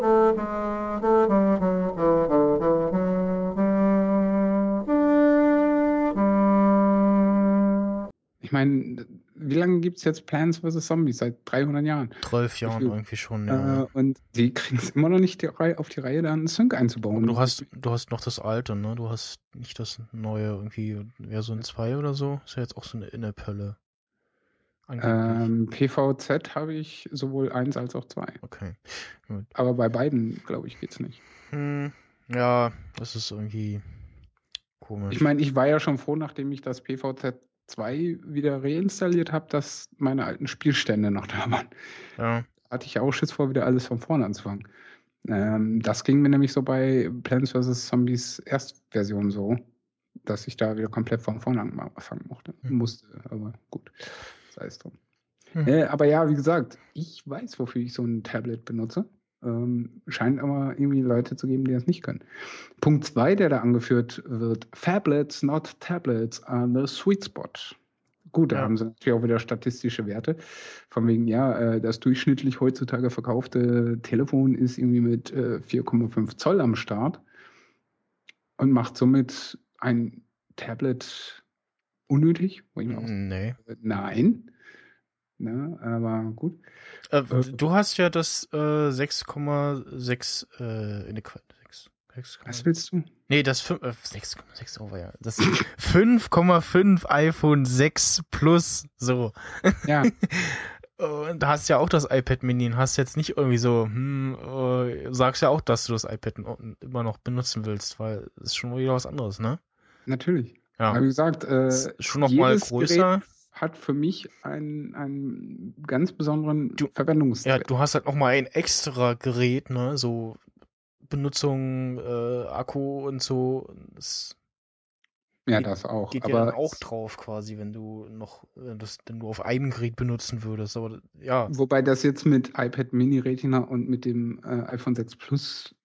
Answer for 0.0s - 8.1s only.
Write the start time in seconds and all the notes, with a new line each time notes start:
0.00 A3
0.36 G#3
1.01 A3
1.28 G3
1.59 F#3
1.96 E3
2.28 D3
2.59 E3
2.91 F#3
3.55 G3
4.86 D4
6.14 G3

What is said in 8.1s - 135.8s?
Ich meine, wie lange gibt's jetzt Plants vs. Zombies? Seit 300 Jahren. 12 Jahren irgendwie schon, ja. Äh, und die kriegen es immer noch nicht die auf die Reihe, da einen Sync einzubauen. du hast, du hast noch das alte, ne? Du hast nicht das neue irgendwie Version 2 oder so. Ist ja jetzt auch so eine Innepölle. Ähm, PVZ habe ich sowohl 1 als auch 2. Okay. Gut. Aber bei beiden, glaube ich, geht's nicht. Hm, ja, das ist irgendwie komisch. Ich meine, ich war ja schon froh, nachdem ich das PVZ 2 wieder reinstalliert habe, dass meine alten Spielstände noch da waren. Ja. Hatte ich auch Schiss vor, wieder alles von vorne anzufangen. Ähm, das ging mir nämlich so bei Plants vs. Zombies Erstversion so, dass ich da wieder komplett von vorne anfangen mochte, hm. musste. Aber gut, sei es drum. Hm. Äh, aber ja, wie gesagt, ich weiß, wofür ich so ein Tablet benutze. Ähm, scheint aber irgendwie Leute zu geben, die das nicht können. Punkt zwei, der da angeführt wird, Fablets, not Tablets, are the sweet spot. Gut, da ja. haben sie natürlich auch wieder statistische Werte. Von wegen, ja, äh, das durchschnittlich heutzutage verkaufte Telefon ist irgendwie mit äh, 4,5 Zoll am Start und macht somit ein Tablet unnötig. Nee. Nein. Ne, aber gut. Äh, äh, du hast ja das äh, 6,6 äh, in der 6, 6, Was willst du? Nee, das 6,6 äh, Over, ja. Das 5,5 iPhone 6 Plus, so. Ja. Und hast ja auch das iPad Mini und hast jetzt nicht irgendwie so, hm, äh, sagst ja auch, dass du das iPad immer noch benutzen willst, weil es ist schon wieder was anderes, ne? Natürlich. Ja. Aber wie gesagt, äh, schon noch mal größer. Gerät hat für mich einen, einen ganz besonderen du, Verwendungszweck. Ja, du hast halt noch mal ein extra Gerät, ne, so Benutzung, äh, Akku und so. Das ja, das auch. Geht aber ja auch drauf quasi, wenn du noch, wenn, das, wenn du auf einem Gerät benutzen würdest. Aber ja. Wobei das jetzt mit iPad Mini Retina und mit dem äh, iPhone 6 Plus